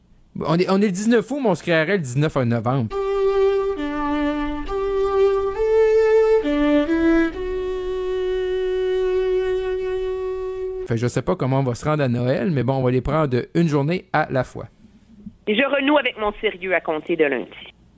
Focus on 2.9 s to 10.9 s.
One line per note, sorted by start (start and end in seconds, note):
2.90 3.77 G4
3.77 4.65 D4
4.66 5.55 G4
5.55 6.43 A4
6.43 6.87 D4
6.87 7.31 E4
7.34 10.87 F#4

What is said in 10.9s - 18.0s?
Fait, je sais pas comment on va se rendre à Noël, mais bon, on va les prendre une journée à la fois. Et je renoue avec mon sérieux à compter de lundi.